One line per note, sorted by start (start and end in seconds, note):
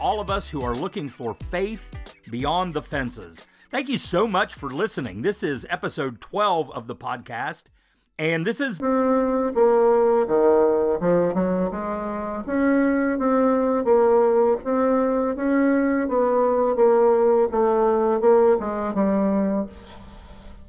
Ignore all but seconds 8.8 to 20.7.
8.80 9.52 C4
9.54 10.27 A#3
10.27 10.99 D#3
10.99 11.34 F3
11.34 11.70 F#3
11.71 12.43 G#3
12.46 13.18 C#4
13.18 13.84 C4
13.84 14.57 A#3
14.64 15.35 C4
15.35 16.07 C#4
16.08 16.76 B3
16.76 17.48 A#3
17.51 18.20 A3
18.20 18.56 A#3
18.60 18.94 G#3
18.94 19.66 G3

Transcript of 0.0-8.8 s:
all of us who are looking for faith beyond the fences. Thank you so much for listening. This is episode 12 of the podcast, and this is